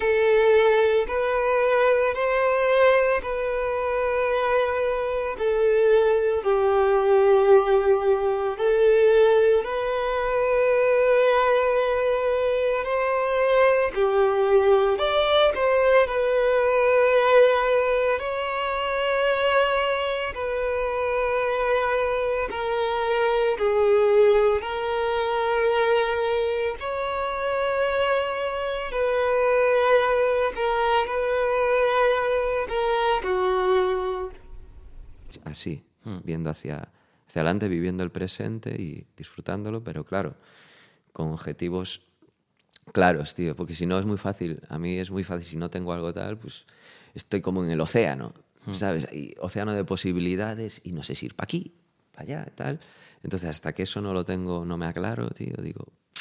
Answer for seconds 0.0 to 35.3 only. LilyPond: \new Staff \with { instrumentName = "violin" } { \time 4/4 \tempo 4 = 56 a'4 b'4 c''4 b'4~ | b'4 a'4 g'2 | a'4 b'2. | c''4 g'4 d''8 c''8 b'4~ |
b'4 cis''2 b'4~ | b'4 ais'4 gis'4 ais'4~ | ais'4 cis''2 b'4~ | b'8 ais'8 b'4. ais'8 fis'4 | }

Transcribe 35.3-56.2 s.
Así, viendo hacia, hacia adelante, viviendo el presente y disfrutándolo, pero claro, con objetivos claros, tío, porque si no es muy fácil, a mí es muy fácil, si no tengo algo tal, pues estoy como en el océano, ¿sabes? Hay océano de posibilidades y no sé si ir para aquí, para allá, tal. Entonces, hasta que eso no lo tengo, no me aclaro, tío, digo,